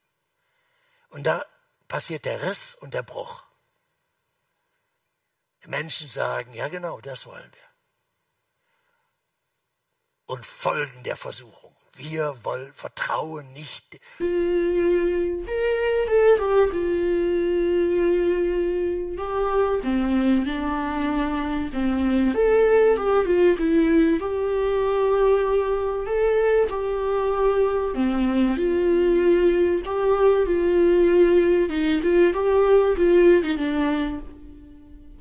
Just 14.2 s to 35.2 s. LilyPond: \new Staff \with { instrumentName = "viola" } { \time 4/4 \tempo 4 = 96 f'2 ais'4 a'8 g'8 | f'1 | g'4 c'4 d'2 | c'4 a'4 g'8 f'8 e'4 |
g'2. a'4 | g'2 c'4 f'4~ | f'4 g'4 f'2 | dis'8 f'8 g'4 f'8. dis'16 d'4 | }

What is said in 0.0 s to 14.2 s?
Und da passiert der Riss und der Bruch. Die Menschen sagen, ja genau, das wollen wir. Und folgen der Versuchung. Wir wollen, vertrauen nicht